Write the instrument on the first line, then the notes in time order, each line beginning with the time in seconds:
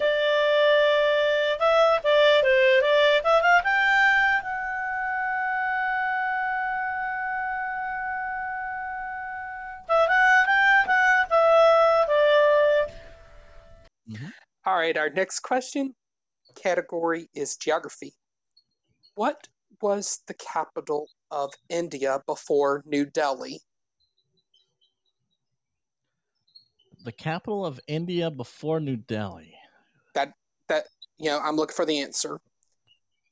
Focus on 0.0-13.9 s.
clarinet
0.00 D5
1.59 E5
2.03 D5
2.43 C5
2.81 D5
3.23 E5
3.41 F5
3.63 G5
4.41 F#5
9.88 E5
10.07 F#5
10.45 G5
10.86 F#5
11.30 E5
12.07 D5